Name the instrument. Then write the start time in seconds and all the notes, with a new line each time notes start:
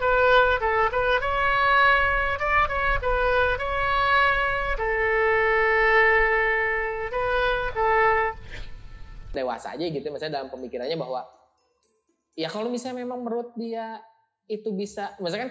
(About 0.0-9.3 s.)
oboe
0.00 B4
0.60 A4
0.92 B4
1.20 C#5
2.39 D5
2.68 C#5
3.01 B4
3.58 C#5
4.78 A4
7.11 B4
7.75 A4